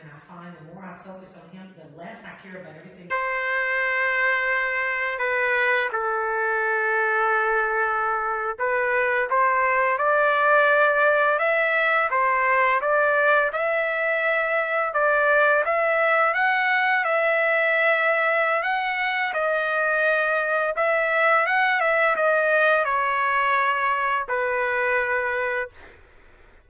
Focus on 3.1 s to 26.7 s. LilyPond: \new Staff \with { instrumentName = "trumpet" } { \time 4/4 \tempo 4 = 85 c''2. b'4 | a'2.~ a'8. b'16~ | b'8. c''4 d''2 e''16~ | e''8. c''4 d''4 e''4~ e''16~ |
e''8. d''4 e''4 fis''4 e''16~ | e''2 fis''4 dis''4~ | dis''4 e''4 fis''8 e''8 dis''4 | cis''2 b'2 | }